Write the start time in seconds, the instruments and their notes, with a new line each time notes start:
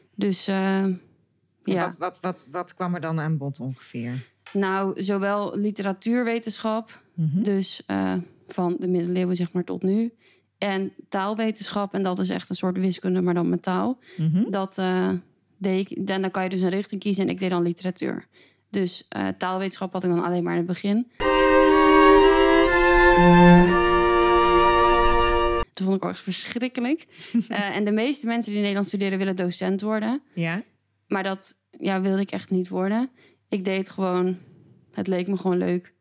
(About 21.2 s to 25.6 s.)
21.20 cello D#4, viola G4 C5, violin A#5
21.70 viola C#5
22.19 cello E4, viola C5
22.66 cello F4, viola F4, violin A5
23.16 cello F3
23.66 cello A#3, viola D5, violin A#5